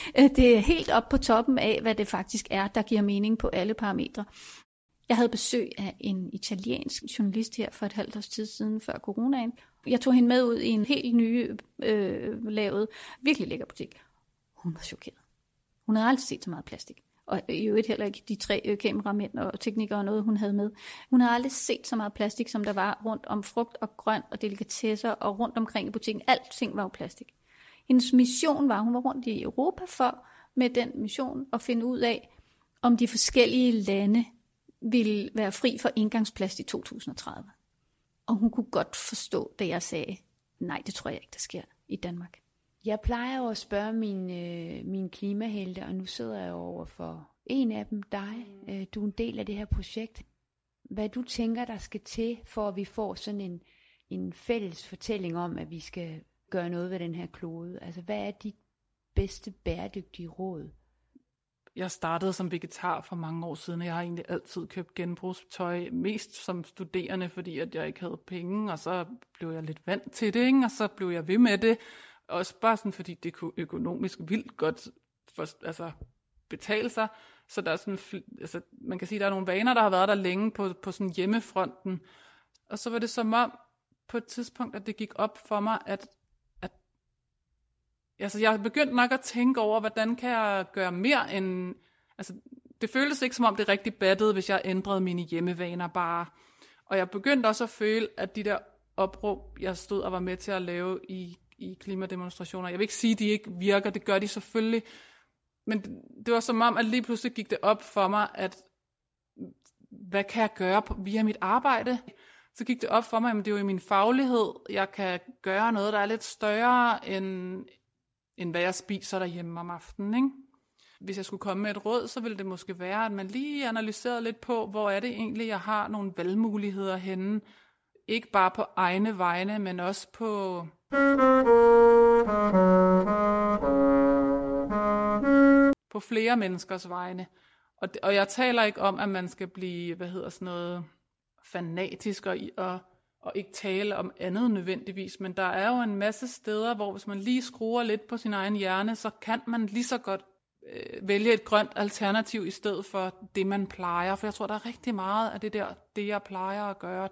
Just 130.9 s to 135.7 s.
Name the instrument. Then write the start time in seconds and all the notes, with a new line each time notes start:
bassoon
130.92 C#4
131.17 C4
131.44 A#3
132.25 G#3
132.51 F#3
133.04 G#3
133.60 C#3
134.68 G#3
135.20 C#4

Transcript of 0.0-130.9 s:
øh, det er helt op på toppen af, hvad det faktisk er, der giver mening på alle parametre. Jeg havde besøg af en italiensk journalist her for et halvt års tid siden, før coronaen. Jeg tog hende med ud i en helt ny øh, lavet, virkelig lækker butik. Hun var chokeret. Hun havde aldrig set så meget plastik og i øvrigt heller ikke de tre øh, kameramænd og teknikere og noget, hun havde med. Hun havde aldrig set så meget plastik, som der var rundt om frugt og grønt og delikatesser og rundt omkring i butikken. Alting var jo plastik. Hendes mission var, hun var rundt i Europa for med den mission at finde ud af, om de forskellige lande ville være fri for indgangsplast i 2030. Og hun kunne godt forstå, da jeg sagde, nej, det tror jeg ikke, der sker i Danmark. Jeg plejer jo at spørge mine, øh, mine klimahelte, og nu sidder jeg over for en af dem, dig. Øh, du er en del af det her projekt. Hvad du tænker, der skal til, for at vi får sådan en, en fælles fortælling om, at vi skal gøre noget ved den her klode? Altså, hvad er dit bedste bæredygtige råd? Jeg startede som vegetar for mange år siden, og jeg har egentlig altid købt genbrugstøj, mest som studerende, fordi at jeg ikke havde penge, og så blev jeg lidt vant til det, ikke? og så blev jeg ved med det. Også bare sådan, fordi det kunne økonomisk vildt godt for, altså, betale sig. Så der er sådan, altså, man kan sige, der er nogle vaner, der har været der længe på, på sådan hjemmefronten. Og så var det som om, på et tidspunkt, at det gik op for mig, at, at altså, jeg begyndte nok at tænke over, hvordan kan jeg gøre mere end... Altså, det føltes ikke som om det rigtig battede, hvis jeg ændrede mine hjemmevaner bare. Og jeg begyndte også at føle, at de der opråb, jeg stod og var med til at lave i i klimademonstrationer. Jeg vil ikke sige, at de ikke virker, det gør de selvfølgelig. Men det var som om, at lige pludselig gik det op for mig, at hvad kan jeg gøre via mit arbejde? Så gik det op for mig, at det er jo i min faglighed, jeg kan gøre noget, der er lidt større, end, end hvad jeg spiser derhjemme om aftenen. Ikke? Hvis jeg skulle komme med et råd, så ville det måske være, at man lige analyserede lidt på, hvor er det egentlig, jeg har nogle valgmuligheder henne. Ikke bare på egne vegne, men også på